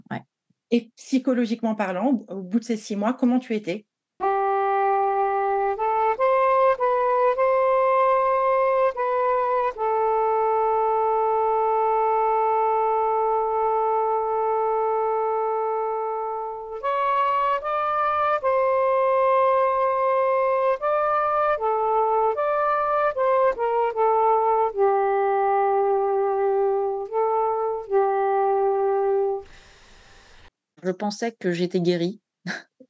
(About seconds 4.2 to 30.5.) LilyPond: \new Staff \with { instrumentName = "saxophone" } { \time 4/4 \tempo 4 = 76 g'2 a'8 c''8. b'8. | c''2 b'4 a'4~ | a'1~ | a'1 |
cis''4 d''4 c''2~ | c''4 d''4 a'4 d''4 | c''8 ais'8 a'4 g'2~ | g'4 a'4 g'2 | }